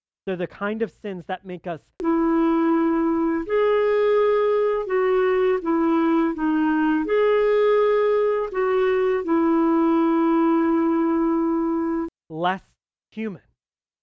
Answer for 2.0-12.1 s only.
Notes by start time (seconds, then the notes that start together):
2.00 E4
3.46 G#4
4.86 F#4
5.61 E4
6.34 D#4
7.05 G#4
8.51 F#4
9.24 E4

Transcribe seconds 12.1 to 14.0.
less human.